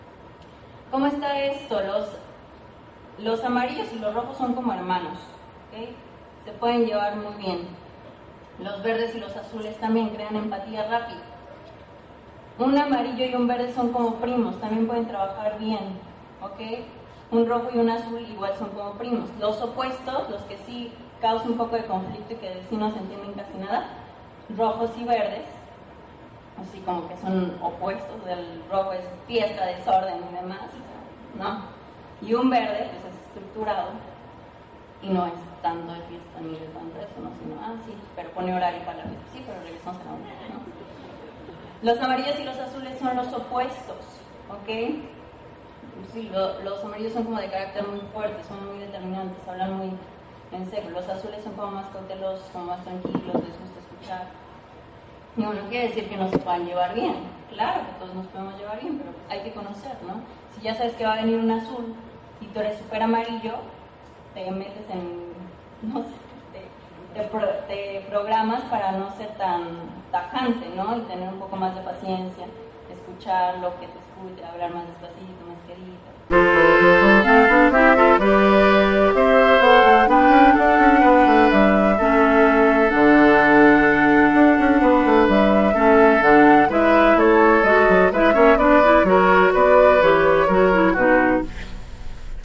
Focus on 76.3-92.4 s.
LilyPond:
<<
  \new Staff \with { instrumentName = "flute" } { \time 4/4 \tempo 4 = 127 c''2 f''4 e''4 | d''2 e''4 fis''4 | g''4 fis''2 e''4~ | e''2 fis''2~ |
fis''2. e''4~ | e''4 fis''4 e''4 cis''4 | dis''4 e''4 d''4 cis''4 | d''4 cis''2 b'4 | }
  \new Staff \with { instrumentName = "oboe" } { \time 4/4 a'2. g'8 a'8 | b'2 c''2 | b'4 a'4 b'2 | a'1~ |
a'2 b'2 | a'2 b'4 a'4~ | a'4 b'8 cis''8 b'4 ais'4 | b'2 ais'4 fis'4 | }
  \new Staff \with { instrumentName = "clarinet" } { \time 4/4 f'2 c'8 d'8 e'8 f'8 | g'2. a'4 | d'1 | cis'2 d'2~ |
d'1 | cis'4 d'4 e'2 | fis'4 e'8 cis'8 d'8 e'8 fis'4~ | fis'4 g'4 fis'8 e'8 dis'4 | }
  \new Staff \with { instrumentName = "bassoon" } { \time 4/4 f8 e8 f8 g8 a8 b8 c'4 | g2 c'4 b8 a8 | b8 cis'8 d'8 cis'8 b8 a8 g4 | a2 d2~ |
d4 d'8 cis'8 b8 a8 g4 | a4 d4 gis4 a4 | gis8 fis8 gis8 ais8 b4 fis4 | b4 e4 fis4 b,4 | }
>>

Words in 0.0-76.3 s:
¿Cómo está esto? Los, los amarillos y los rojos son como hermanos. ¿okay? Se pueden llevar muy bien. Los verdes y los azules también crean empatía rápida. Un amarillo y un verde son como primos, también pueden trabajar bien. Un rojo y un azul igual son como primos. Los opuestos, los que sí causa un poco de conflicto y que sí no se entienden casi nada, rojos y verdes, así como que son opuestos, el rojo es fiesta, desorden y demás, ¿no? Y un verde, pues es estructurado y no es tanto de fiesta ni de tanto eso, ¿no? Sino, ah, sí, pero pone horario para la fiesta, sí, pero regresamos a la ¿no? Los amarillos y los azules son los opuestos, ¿ok? Sí, los amarillos son como de carácter muy fuerte, son muy determinantes, hablan muy en serio. Los azules son como más cautelosos, como más tranquilos, les gusta escuchar. Y bueno, quiere decir que no se puedan llevar bien. Claro que todos nos podemos llevar bien, pero hay que conocer, ¿no? Si ya sabes que va a venir un azul y tú eres súper amarillo, te metes en, no sé, te, programas para no ser tan tajante, ¿no? Y tener un poco más de paciencia, escuchar lo que te escucha, hablar más despacito, más querido,